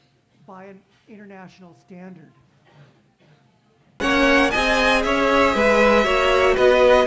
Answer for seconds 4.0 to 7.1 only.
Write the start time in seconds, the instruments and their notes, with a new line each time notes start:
4.00 cello A#3, viola C#4, violin C#5 F#5
4.50 cello C4, viola G#4, violin D#5 G#5
5.02 cello C#4, violin C#5 E5
5.54 cello G#3, violin B4
6.03 cello A#3, viola F#4, violin C#5
6.54 cello B3, violin B4 D#5